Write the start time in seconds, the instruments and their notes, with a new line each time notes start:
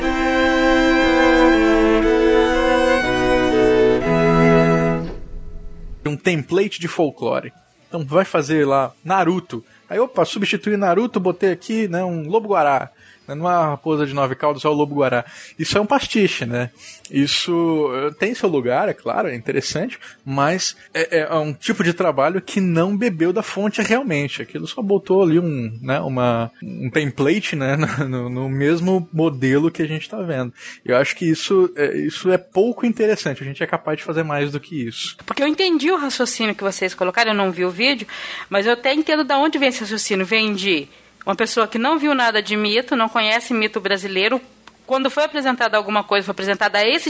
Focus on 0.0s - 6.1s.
0.00 cello C4, viola E4, violin C5 G5
1.04 cello B3
1.52 cello A3
2.02 cello B3, violin A4 F#5
2.53 violin C5
3.01 cello B2, viola D#4, violin B4
3.50 violin A4
3.99 viola B3, violin G#4 E5
4.06 cello E3